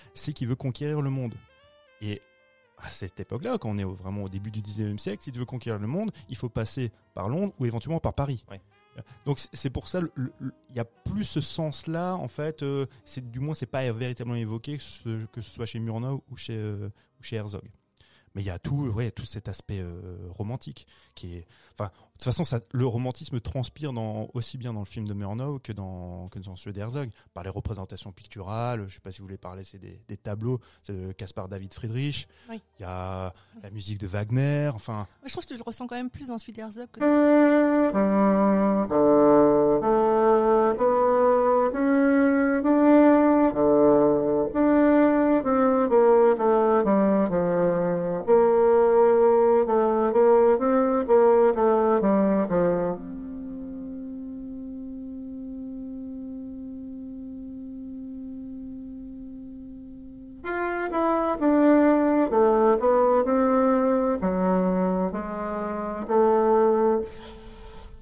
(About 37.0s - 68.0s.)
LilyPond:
\new Staff \with { instrumentName = "bassoon" } { \time 4/4 \tempo 4 = 64 d'4 g4 d4 a4 | b4 cis'4 d'4 d4 | d'4 c'8 ais8 a8 g8 f4 | ais4. a8 ais8 c'8 ais8 a8 |
g8 f8 c'2.~ | c'1~ | c'4 f'8 e'8 d'4 a8 b8 | c'4 fis4 gis4 a4 | }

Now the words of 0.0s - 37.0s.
C'est qu'il veut conquérir le monde. Et à cette époque-là, quand on est vraiment au début du 19e siècle, si tu veux conquérir le monde, il faut passer par Londres ou éventuellement par Paris. Ouais. Donc c'est- pour ça, il y a plus ce sens-là en fait. euh, c'est du moins c'est pas véritablement évoqué que ce, que ce soit chez Murnau ou chez euh, ou chez Herzog. Mais il y a tout, ouais, il y a tout cet aspect euh, romantique qui est. Enfin, de toute façon, ça, le romantisme transpire dans aussi bien dans le film de Murnau que dans que dans celui d'Herzog par les représentations picturales. Je sais pas si vous voulez parler, c'est des, des tableaux. C'est de Caspar David Friedrich. Oui. Il y a la musique de Wagner. Enfin, Moi, je trouve que je le ressens quand même plus dans celui d'Herzog que